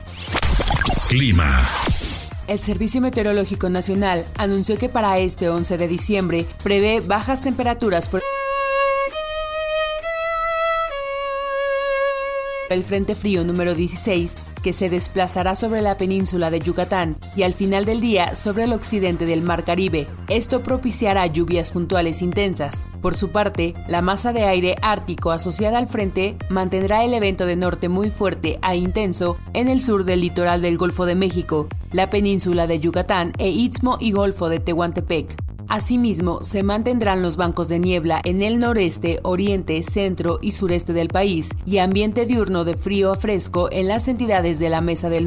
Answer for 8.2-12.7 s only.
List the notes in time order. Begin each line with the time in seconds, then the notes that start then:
8.20 C#5
9.12 D#5
10.02 E5
10.89 C#5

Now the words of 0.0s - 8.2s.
Clima. El Servicio Meteorológico Nacional anunció que para este 11 de diciembre prevé bajas temperaturas por